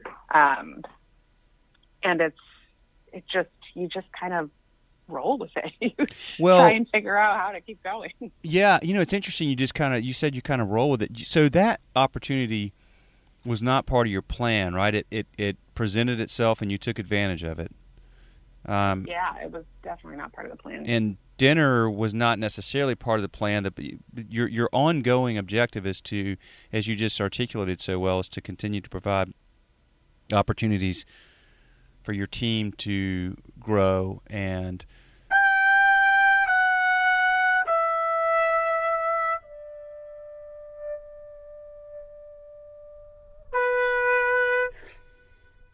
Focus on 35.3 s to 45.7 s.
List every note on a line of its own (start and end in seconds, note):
35.30 36.47 G5
36.47 37.64 F#5
37.66 39.42 E5
39.42 43.52 D5
43.52 44.70 B4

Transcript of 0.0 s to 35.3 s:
Um, and it's it just you just kind of roll with it. well, try and figure out how to keep going. Yeah, you know, it's interesting. You just kind of you said you kind of roll with it. So that opportunity was not part of your plan, right? It it, it presented itself and you took advantage of it. Um, yeah, it was definitely not part of the plan. And dinner was not necessarily part of the plan. That your your ongoing objective is to, as you just articulated so well, is to continue to provide opportunities for your team to grow and